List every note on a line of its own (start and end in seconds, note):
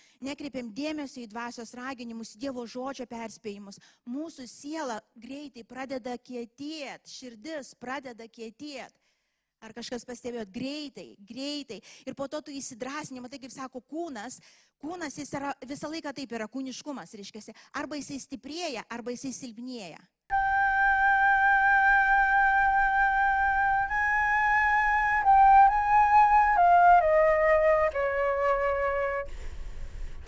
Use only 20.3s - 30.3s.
20.30 23.88 G5
23.88 25.23 G#5
25.23 25.68 G5
25.68 26.56 G#5
26.56 27.00 F5
27.00 27.90 D#5
27.93 29.27 C#5